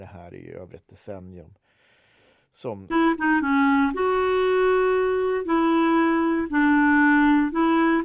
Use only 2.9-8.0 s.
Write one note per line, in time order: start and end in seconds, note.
2.90 3.15 E4
3.18 3.41 D#4
3.41 3.92 C#4
3.93 5.45 F#4
5.45 6.47 E4
6.50 7.51 D4
7.51 8.02 E4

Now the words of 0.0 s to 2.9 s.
det här i över ett decennium som,